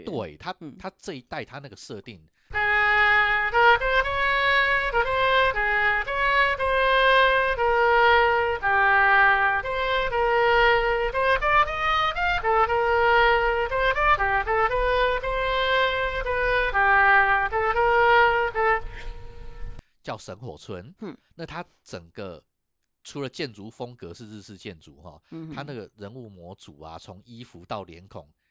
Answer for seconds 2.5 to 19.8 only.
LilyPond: \new Staff \with { instrumentName = "oboe" } { \time 4/4 \tempo 4 = 118 gis'2 ais'8 c''8 cis''4~ | cis''8. ais'16 c''4 gis'4 cis''4 | c''2 ais'2 | g'2 c''4 ais'4~ |
ais'4 c''8 d''8 dis''4 f''8 a'8 | ais'2 c''8 d''8 g'8 a'8 | b'4 c''2 b'4 | g'4. a'8 ais'4. a'8 | }